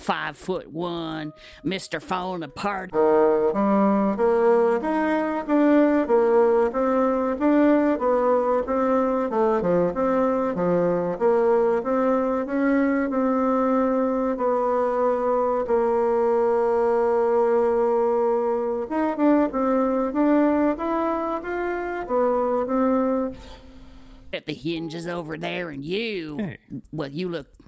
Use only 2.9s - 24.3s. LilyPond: \new Staff \with { instrumentName = "bassoon" } { \time 4/4 \tempo 4 = 94 dis4 g4 ais4 dis'4 | d'4 ais4 c'4 d'4 | b4 c'4 a8 f8 c'4 | f4 ais4 c'4 cis'4 |
c'2 b2 | ais1~ | ais4 dis'8 d'8 c'4 d'4 | e'4 f'4 b4 c'4 | }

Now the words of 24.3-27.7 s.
at the hinges over there, and you. Hey. Well, you look